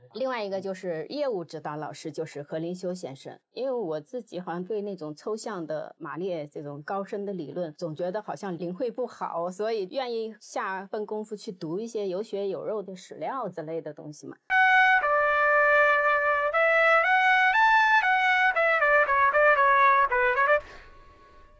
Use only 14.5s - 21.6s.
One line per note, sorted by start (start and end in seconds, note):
14.50 15.01 F#5
15.02 16.52 D5
16.52 17.03 E5
17.03 17.53 F#5
17.53 18.02 A5
18.02 18.53 F#5
18.55 18.80 E5
18.80 19.05 D5
19.06 19.32 C#5
19.32 19.56 D5
19.56 20.07 C#5
20.10 20.35 B4
20.35 20.47 C#5
20.47 20.59 D5